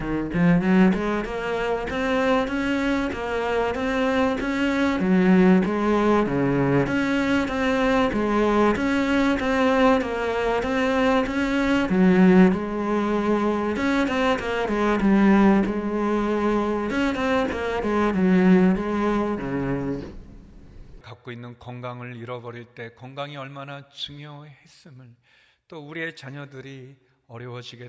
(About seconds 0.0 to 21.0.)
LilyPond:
\new Staff \with { instrumentName = "cello" } { \time 4/4 \tempo 4 = 96 dis8 f8 fis8 gis8 ais4 c'4 | cis'4 ais4 c'4 cis'4 | fis4 gis4 cis4 cis'4 | c'4 gis4 cis'4 c'4 |
ais4 c'4 cis'4 fis4 | gis2 cis'8 c'8 ais8 gis8 | g4 gis2 cis'8 c'8 | ais8 gis8 fis4 gis4 cis4 | }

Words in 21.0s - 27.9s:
갖고 있는 건강을 잃어버릴 때 건강이 얼마나 중요했음을 또 우리의 자녀들이 어려워지게